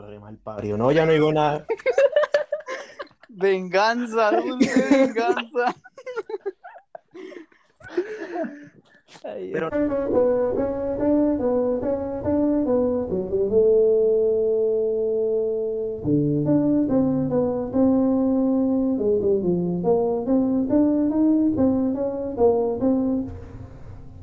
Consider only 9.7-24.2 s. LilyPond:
\new Staff \with { instrumentName = "tuba" } { \time 4/4 \tempo 4 = 142 d'8 cis'8 b4 cis'4 d'4 | b4 cis'4 d'4 b4 | fis8 g8 a2.~ | a2. d4 |
d'4 c'4 b4 c'4~ | c'2 gis8 g8 f4 | ais4 c'4 d'4 dis'4 | c'4 cis'4 ais4 c'4 | }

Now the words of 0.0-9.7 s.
re mal parido, no, ya no digo nada. Venganza, dulce venganza. Pero